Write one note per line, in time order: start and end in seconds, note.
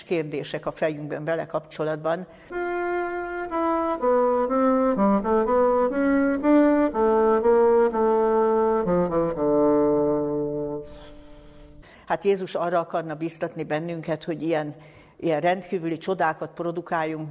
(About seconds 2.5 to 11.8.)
2.50 3.48 F4
3.50 3.98 E4
3.99 4.48 B3
4.48 4.96 C4
4.96 5.20 G3
5.23 5.45 A3
5.45 5.89 B3
5.89 6.38 C#4
6.42 6.91 D4
6.93 7.41 A3
7.41 7.90 A#3
7.91 8.85 A3
8.85 9.09 F3
9.09 9.33 E3
9.34 10.81 D3